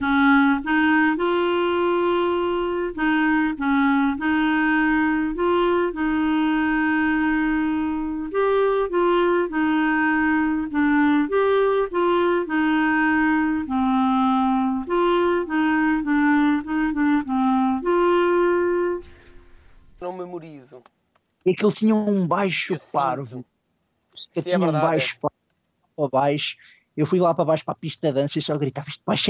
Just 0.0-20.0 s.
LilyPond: \new Staff \with { instrumentName = "clarinet" } { \time 4/4 \tempo 4 = 101 cis'4 dis'4 f'2~ | f'4 dis'4 cis'4 dis'4~ | dis'4 f'4 dis'2~ | dis'2 g'4 f'4 |
dis'2 d'4 g'4 | f'4 dis'2 c'4~ | c'4 f'4 dis'4 d'4 | dis'8 d'8 c'4 f'2 | }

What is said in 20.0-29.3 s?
não memorizo. E aquele tinha um baixo Eu parvo, que Sim, é tinha um verdade, baixo parvo para baixo, eu fui lá para baixo para a pista de dança e só gritava, isto baixo